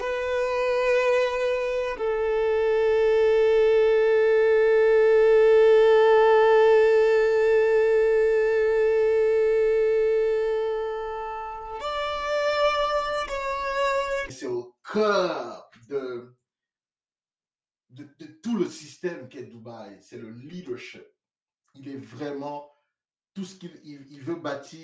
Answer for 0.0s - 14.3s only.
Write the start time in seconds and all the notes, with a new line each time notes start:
0.00 B4
1.98 A4
11.80 D5
13.28 C#5